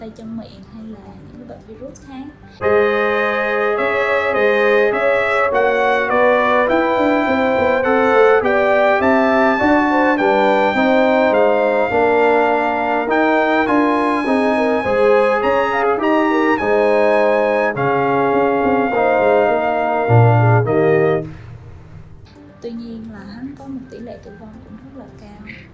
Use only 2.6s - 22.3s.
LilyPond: <<
  \new Staff \with { instrumentName = "trumpet" } { \time 4/4 \tempo 4 = 103 dis''2 e''4 dis''4 | e''4 fis''4 d''4 g''4~ | g''4 fis''4 g''4 a''4~ | a''4 g''2 f''4~ |
f''2 g''4 gis''4~ | gis''2 ais''8. gis'16 ais''4 | gis''2 f''2~ | f''2. dis''4 | }
  \new Staff \with { instrumentName = "horn" } { \time 4/4 c''2 cis''4 c''4 | cis''2 b'2 | c''2 d''4 e''4 | d''8 c''8 b'4 c''2 |
ais'1 | gis'8 ais'8 c''4 cis''8 f''8 dis''8 ais'8 | c''2 gis'2 | c''4 ais'4. gis'8 g'4 | }
  \new Staff \with { instrumentName = "trombone" } { \time 4/4 gis'1~ | gis'4 fis'2 e'4~ | e'4 a'4 g'2 | fis'4 d'4 dis'2 |
d'2 dis'4 f'4 | dis'4 gis'2 g'4 | dis'2 cis'2 | dis'2 d'4 ais4 | }
  \new Staff \with { instrumentName = "tuba" } { \time 4/4 gis2 cis'4 gis4 | cis'4 ais4 b4 e'8 d'8 | c'8 b8 c'8 a8 b4 c'4 | d'4 g4 c'4 gis4 |
ais2 dis'4 d'4 | c'4 gis4 cis'4 dis'4 | gis2 cis4 cis'8 c'8 | ais8 gis8 ais4 ais,4 dis4 | }
>>